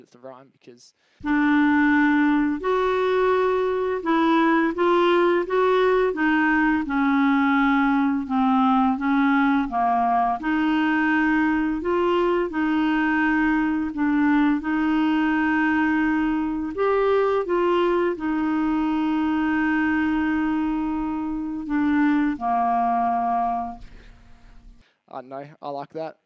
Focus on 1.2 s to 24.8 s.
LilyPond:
\new Staff \with { instrumentName = "clarinet" } { \time 4/4 \tempo 4 = 85 d'2 fis'2 | e'4 f'4 fis'4 dis'4 | cis'2 c'4 cis'4 | ais4 dis'2 f'4 |
dis'2 d'4 dis'4~ | dis'2 g'4 f'4 | dis'1~ | dis'4 d'4 ais2 | }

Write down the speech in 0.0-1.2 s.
it to rhyme because